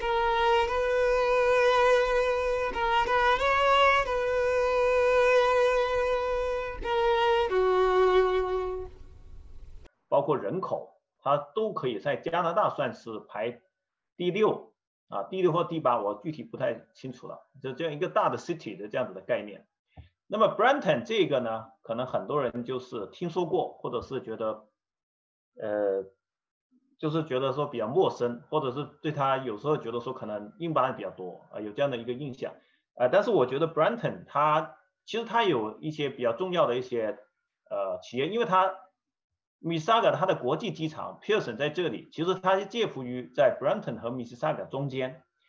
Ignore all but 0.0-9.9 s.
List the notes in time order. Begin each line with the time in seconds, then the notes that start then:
0.00 A#4
0.68 B4
2.73 A#4
3.06 B4
3.38 C#5
4.05 B4
6.83 A#4
7.49 F#4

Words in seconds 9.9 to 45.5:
包括人口，它都可以在加拿大算是排。第六啊，第六或第八，我具体不太清楚了。就这样一个大的 city 的这样子的概念。那么 Brenton 这个呢，可能很多人就是听说过，或者是觉得，呃，就是觉得说比较陌生，或者是对他有时候觉得说可能英巴比较多啊，有这样的一个印象。啊，但是我觉得 Brenton 它其实它有一些比较重要的一些 呃企业，因为它。Mississauga 它的国际机场 Pearson 在这里，其实它是介乎于在 Brenton 和 Mississauga 中间，